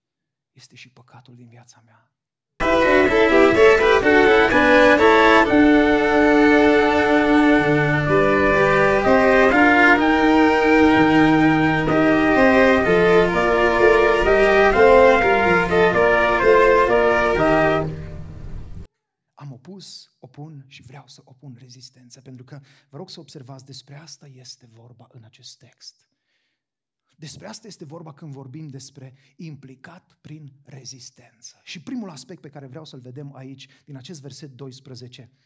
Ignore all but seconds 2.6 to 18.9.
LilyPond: <<
  \new Staff \with { instrumentName = "trumpet" } { \time 4/4 \tempo 4 = 126 e''2. fis''4 | gis''4 a''4 fis''2~ | fis''2.~ fis''8 d''8~ | d''4. dis''4 f''4 g''8~ |
g''2.~ g''8 dis''8~ | dis''2~ dis''8 d''4.~ | d''8 dis''4 f''2 dis''8 | d''4 c''4 d''4 dis''4 | }
  \new Staff \with { instrumentName = "violin" } { \time 4/4 b'4 a'8 g'8 cis''8 b'8 a'4 | b'4 cis''4 a'2~ | a'2.~ a'8 b'8~ | b'4. c''4 ais'4.~ |
ais'1~ | ais'8 c''4 a'4 ais'4.~ | ais'4. c''4 ais'4 a'8 | ais'4 c''4 ais'2 | }
  \new Staff \with { instrumentName = "cello" } { \time 4/4 g'8 fis'8 e'4 a'8 g'8 fis'8 e'8 | d'4 e'4 d'2~ | d'1~ | d'8 g'2 f'4 dis'8~ |
dis'2.~ dis'8 g'8~ | g'4. f'2~ f'8~ | f'8 g'4 c'4 f'4.~ | f'2. g'4 | }
  \new Staff \with { instrumentName = "tuba" } { \time 4/4 e'8 d'8 cis'8 b8 a4 d'8 cis'8 | b4 a4 d'2~ | d'2~ d'8 d4 g8~ | g4. c'4 d'4 dis'8~ |
dis'4. dis2 dis'8~ | dis'8 c'4 f4 ais4 a8~ | a8 g4 a4 g8 f4 | ais4 a4 ais4 dis4 | }
>>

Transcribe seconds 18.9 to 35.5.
Am opus, opun și vreau să opun rezistență, pentru că vă rog să observați, despre asta este vorba în acest text. Despre asta este vorba când vorbim despre implicat prin rezistență. Și primul aspect pe care vreau să-l vedem aici, din acest verset 12,